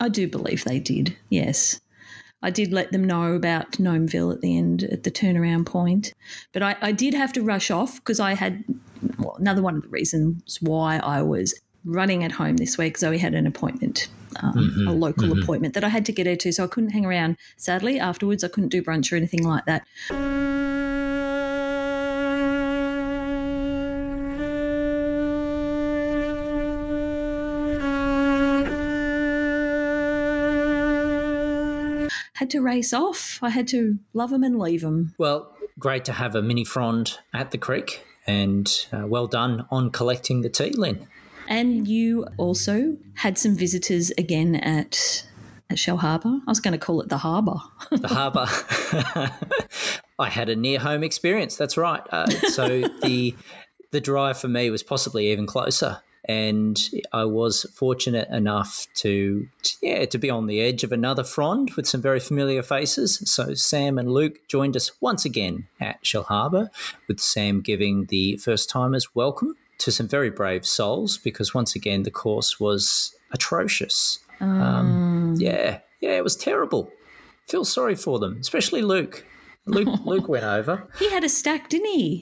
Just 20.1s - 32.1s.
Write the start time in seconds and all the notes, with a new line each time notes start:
20.10 C#4
24.37 D4
27.80 C#4
28.68 D4